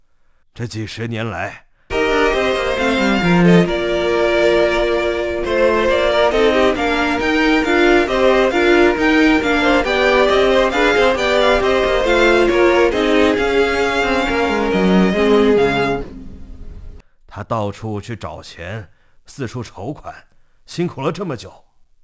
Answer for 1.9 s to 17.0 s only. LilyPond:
<<
  \new Staff \with { instrumentName = "violin" } { \time 4/4 \tempo 4 = 136 dis''2 f''4. dis''8 | d''1 | c''4 d''4 dis''4 f''4 | g''4 f''4 dis''4 f''4 |
g''4 f''4 g''4 dis''4 | f''4 g''8 f''8 dis''4 f''4 | cis''4 dis''4 f''2~ | f''4 dis''2 f''4 | }
  \new Staff \with { instrumentName = "violin" } { \time 4/4 ais'4 c''2 ais'8 a'8 | ais'1 | c''4. ais'8 a'8 g'8 ais'4~ | ais'2 c''4 ais'4~ |
ais'4. c''8 d''4. c''8 | b'8 c''8 d''4 c''2 | ais'4 gis'2. | ais'2 gis'2 | }
  \new Staff \with { instrumentName = "viola" } { \time 4/4 g'2 c'4 f'4~ | f'1~ | f'2 dis'4 d'4 | dis'4 f'4 g'4 f'4 |
dis'4 d'4 g'2 | gis'4 g'2 f'4~ | f'4 dis'4 cis'2~ | cis'2 c'4 gis4 | }
  \new Staff \with { instrumentName = "cello" } { \time 4/4 dis'8 d'8 c'8 ais8 a8 g8 f4 | ais1 | a4 ais4 c'4 ais4 | dis'4 d'4 c'4 d'4 |
dis'4 ais4 b4 c'4 | d'8 c'8 b4 c'8 ais8 a4 | ais4 c'4 cis'4. c'8 | ais8 gis8 fis4 gis4 cis4 | }
>>